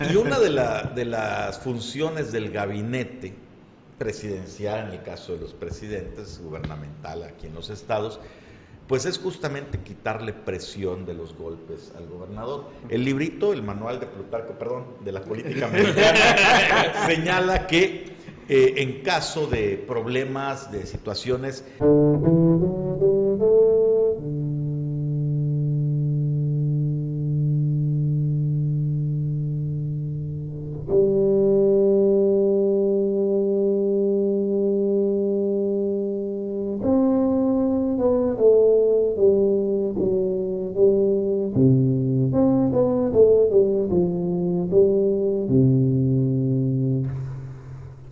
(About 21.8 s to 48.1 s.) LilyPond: \new Staff \with { instrumentName = "tuba" } { \time 4/4 \tempo 4 = 76 d8 e8 fis8 g8 a4 d4~ | d1~ | d2.~ d8 g8~ | g1~ |
g2. c'4~ | c'8 b8 a4 g4 fis4 | g4 c4 c'8 b8 a8 g8 | f4 g4 c2 | }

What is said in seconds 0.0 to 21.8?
y una de, de las funciones del gabinete presidencial, en el caso de los presidentes, gubernamental aquí en los estados, pues es justamente quitarle presión de los golpes al gobernador. El librito, el manual de Plutarco, perdón, de la política mexicana, señala que eh, en caso de problemas, de situaciones,